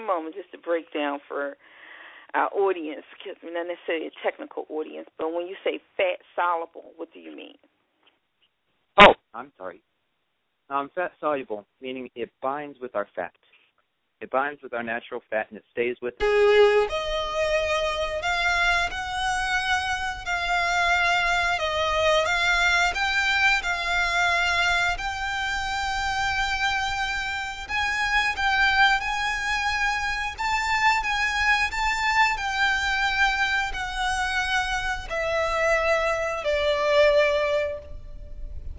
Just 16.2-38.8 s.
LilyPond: \new Staff \with { instrumentName = "violin" } { \time 4/4 \tempo 4 = 89 gis'4 dis''2 f''4 | fis''2 f''2 | dis''4 f''4 g''4 f''4~ | f''4 g''2.~ |
g''4 gis''4 g''4 gis''4~ | gis''4 a''4 gis''4 a''4 | g''2 fis''2 | e''2 d''2 | }